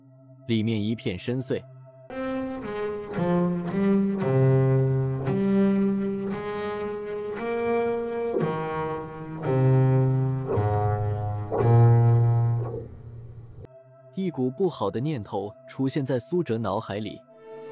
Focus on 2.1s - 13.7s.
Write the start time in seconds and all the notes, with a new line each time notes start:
2.10 C4
2.63 G#3
3.17 F3
3.71 G3
4.21 C3
5.27 G3
6.32 G#3
7.38 A#3
8.41 D#3
9.45 C3
10.54 G#2
11.60 A#2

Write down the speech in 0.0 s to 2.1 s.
里面一片深邃，